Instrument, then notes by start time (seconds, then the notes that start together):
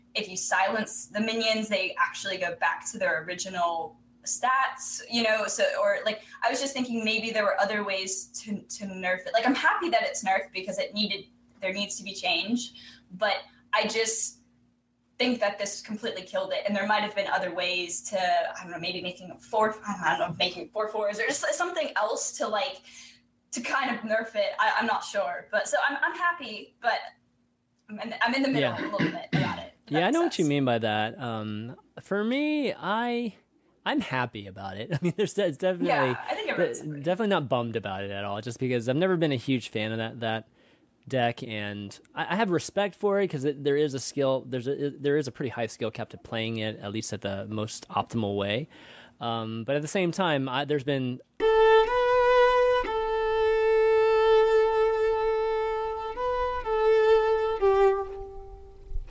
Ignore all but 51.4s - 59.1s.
violin
51.40 A4
51.87 B4
52.86 A4
56.15 B4
56.63 A4
57.59 G4